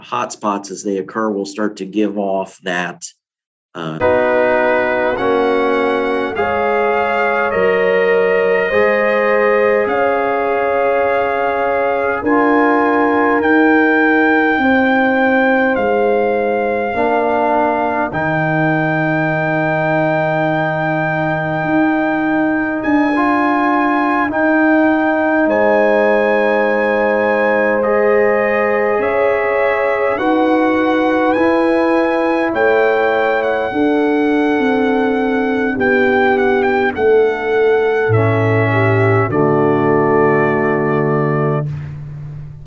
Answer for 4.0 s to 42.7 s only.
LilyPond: <<
  \new Staff \with { instrumentName = "trumpet" } { \time 4/4 \tempo 4 = 51 b'4 fis''4 f''4 dis''4~ | dis''4 f''2 gis''4 | g''2 f''2 | g''1 |
gis''4~ gis''16 g''4 gis''4.~ gis''16~ | gis''16 dis''4 e''4 fis''4 gis''8.~ | gis''16 g''8. fis''2 g''8 fis''16 g''16 | fis''4 e''4 d''2 | }
  \new Staff \with { instrumentName = "horn" } { \time 4/4 fis'2 cis''2 | c''4 cis''2 ais'4~ | ais'4 c''2 ais'4~ | ais'1~ |
ais'2~ ais'16 c''4.~ c''16~ | c''4~ c''16 cis''4 b'4.~ b'16~ | b'16 cis''4 a'4.~ a'16 g'4 | a'4. g'8 fis'2 | }
  \new Staff \with { instrumentName = "trombone" } { \time 4/4 dis'4 cis'4 gis'4 ais'4 | gis'2. f'4 | dis'2. d'4 | dis'1~ |
dis'16 f'4 dis'2~ dis'8.~ | dis'16 gis'2 fis'4 e'8.~ | e'4~ e'16 d'2~ d'8.~ | d'4 cis'4 a2 | }
  \new Staff \with { instrumentName = "tuba" } { \time 4/4 b4 ais4 gis4 fis4 | gis4 cis'2 d'4 | dis'4 c'4 gis4 ais4 | dis2. dis'4 |
d'4~ d'16 dis'4 gis4.~ gis16~ | gis4~ gis16 cis'4 dis'4 e'8.~ | e'16 a4 d'8. c'4 b4 | a4 a,4 d2 | }
>>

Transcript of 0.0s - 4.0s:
hot spots as they occur will start to give off that uh,